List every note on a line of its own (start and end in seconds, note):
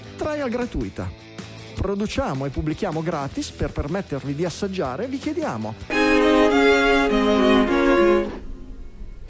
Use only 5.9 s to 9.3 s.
5.90 6.50 C4
5.90 6.50 D#4
5.90 7.36 G#4
5.90 6.19 G#5
6.21 6.50 D#5
6.50 7.08 C#4
6.50 7.09 C#4
6.50 7.09 F5
7.09 7.67 G#3
7.09 7.67 C4
7.09 7.68 D#5
7.36 7.65 F#4
7.65 7.97 A#3
7.65 7.95 C#4
7.65 8.24 F4
7.65 8.29 C#5
7.95 8.28 G#3
7.95 8.24 F4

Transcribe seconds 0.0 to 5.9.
trial gratuita. Produciamo e pubblichiamo gratis per permettervi di assaggiare, vi chiediamo